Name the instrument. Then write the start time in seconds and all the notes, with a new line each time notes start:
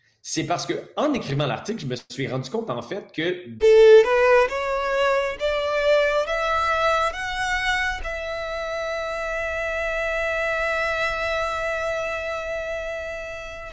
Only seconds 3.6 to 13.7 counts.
violin
3.61 A4
4.04 B4
4.48 C#5
5.39 D5
6.26 E5
7.12 F#5
8.03 E5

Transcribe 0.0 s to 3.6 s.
C'est parce que en écrivant l'article, je me suis rendu compte en fait que